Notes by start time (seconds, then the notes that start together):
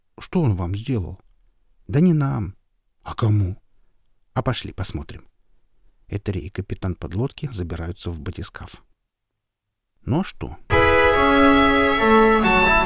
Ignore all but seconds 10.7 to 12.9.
10.70 E4 G#4 B4 E5
11.14 C#4 C#5
11.98 A3 A4
12.42 F#3 F#4 A5
12.65 E4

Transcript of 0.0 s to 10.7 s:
Что он вам сделал?» «Да не нам. А кому?» «А пошли посмотрим». Этери и капитан подлодки забираются в батискаф. Ну а что?